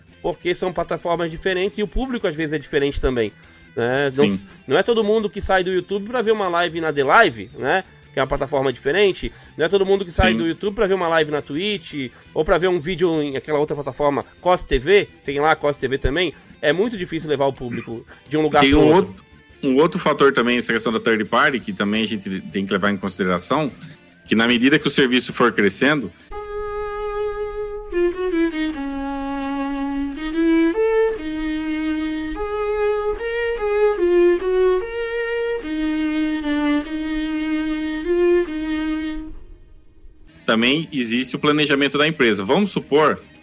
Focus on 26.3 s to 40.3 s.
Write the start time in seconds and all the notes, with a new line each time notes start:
26.31 G#4
27.92 F4
28.14 F#4
28.32 E4
28.52 D#4
28.74 C#4
30.16 D#4
30.33 E4
30.73 A4
31.18 D#4
32.35 G#4
33.19 A#4
33.57 G#4
33.98 F4
34.40 F#4
34.80 A#4
35.63 D#4
36.42 D4
36.85 D#4
38.05 F4
38.46 D#4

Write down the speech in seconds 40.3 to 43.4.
também existe o planejamento da empresa. Vamos supor